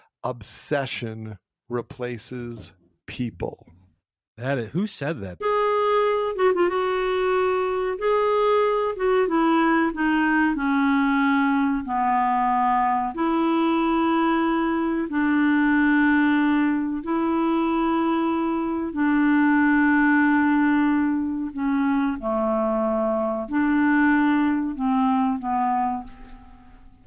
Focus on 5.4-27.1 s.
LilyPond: \new Staff \with { instrumentName = "clarinet" } { \time 4/4 \tempo 4 = 93 gis'4. fis'16 f'16 fis'2 | gis'4. fis'8 e'4 dis'4 | cis'2 b2 | e'2. d'4~ |
d'2 e'2~ | e'4 d'2.~ | d'4 cis'4 a2 | d'2 c'4 b4 | }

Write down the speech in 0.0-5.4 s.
obsession replaces people. That is, who said that?